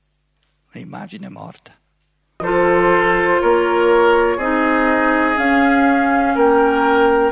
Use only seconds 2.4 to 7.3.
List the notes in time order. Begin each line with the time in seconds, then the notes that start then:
2.40 F3 F4 A4 C5
3.41 A#3 A#4 C#5
4.37 C4 D#4 G#4 D#5
5.36 C#4 F5
6.34 A#3 A#4 G5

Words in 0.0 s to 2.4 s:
un'immagine morta